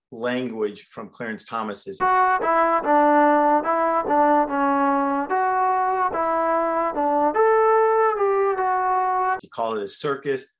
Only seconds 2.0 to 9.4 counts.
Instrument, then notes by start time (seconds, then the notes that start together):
trombone
2.00 F#4
2.42 E4
2.83 D4
3.63 E4
4.07 D4
4.48 C#4
5.29 F#4
6.13 E4
6.94 D4
7.34 A4
8.16 G4
8.57 F#4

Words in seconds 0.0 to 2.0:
language from Clarence Thomas's.